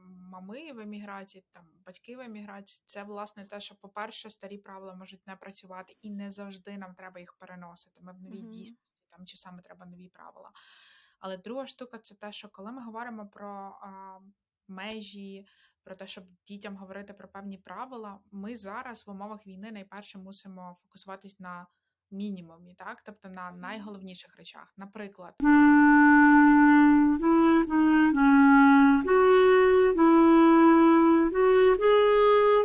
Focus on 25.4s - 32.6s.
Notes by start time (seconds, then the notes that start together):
25.40 D4
27.19 E4
27.66 D#4
28.12 C#4
29.04 F#4
29.94 E4
31.30 F#4
31.78 G#4